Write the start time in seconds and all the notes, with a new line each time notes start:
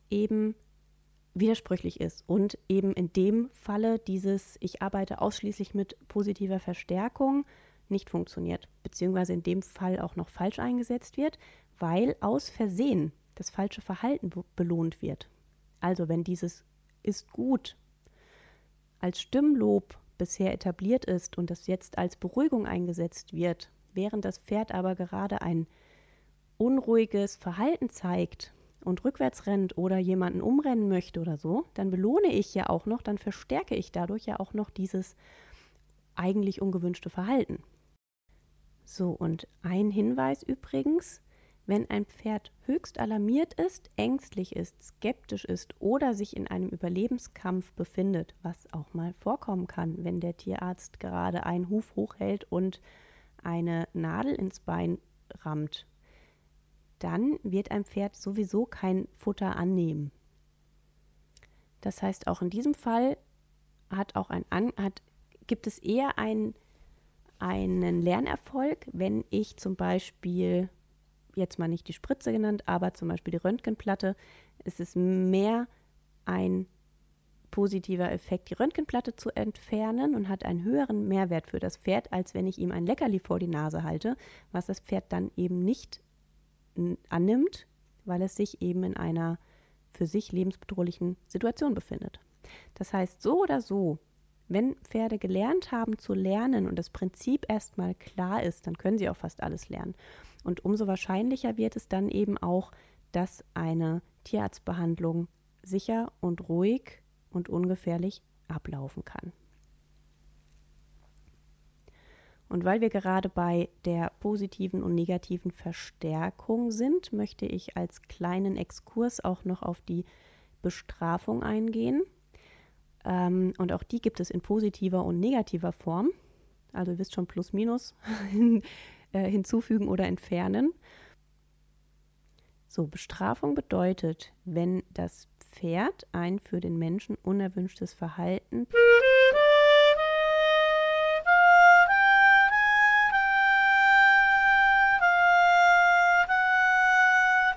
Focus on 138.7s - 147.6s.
138.73 A#4
139.00 C5
139.32 D5
139.95 D#5
141.25 F5
141.87 G5
142.49 G#5
143.11 G5
145.00 F5
146.27 F#5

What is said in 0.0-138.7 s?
eben widersprüchlich ist und eben in dem Falle dieses ich arbeite ausschließlich mit positiver Verstärkung nicht funktioniert, beziehungsweise in dem Fall auch noch falsch eingesetzt wird, weil aus Versehen das falsche Verhalten belohnt wird. Also wenn dieses ist gut als Stimmlob bisher etabliert ist und das jetzt als Beruhigung eingesetzt wird, während das Pferd aber gerade ein unruhiges Verhalten zeigt und rückwärts rennt oder jemanden umrennen möchte oder so, dann belohne ich ja auch noch, dann verstärke ich dadurch ja auch noch dieses eigentlich ungewünschte Verhalten. So, und ein Hinweis übrigens, wenn ein Pferd höchst alarmiert ist, ängstlich ist, skeptisch ist oder sich in einem Überlebenskampf befindet, was auch mal vorkommen kann, wenn der Tierarzt gerade einen Huf hochhält und eine Nadel ins Bein rammt, dann wird ein Pferd sowieso kein Futter annehmen. Das heißt, auch in diesem Fall hat auch ein hat, gibt es eher ein, einen Lernerfolg, wenn ich zum Beispiel jetzt mal nicht die Spritze genannt, aber zum Beispiel die Röntgenplatte, ist es mehr ein positiver Effekt, die Röntgenplatte zu entfernen und hat einen höheren Mehrwert für das Pferd, als wenn ich ihm ein Leckerli vor die Nase halte, was das Pferd dann eben nicht annimmt, weil es sich eben in einer für sich lebensbedrohlichen Situation befindet. Das heißt, so oder so, wenn Pferde gelernt haben zu lernen und das Prinzip erstmal klar ist, dann können sie auch fast alles lernen. Und umso wahrscheinlicher wird es dann eben auch, dass eine Tierarztbehandlung sicher und ruhig und ungefährlich ablaufen kann. Und weil wir gerade bei der positiven und negativen Verstärkung sind, möchte ich als kleinen Exkurs auch noch auf die Bestrafung eingehen. Ähm, und auch die gibt es in positiver und negativer Form. Also ihr wisst schon plus minus äh, hinzufügen oder entfernen. So, Bestrafung bedeutet, wenn das Pferd ein für den Menschen unerwünschtes Verhalten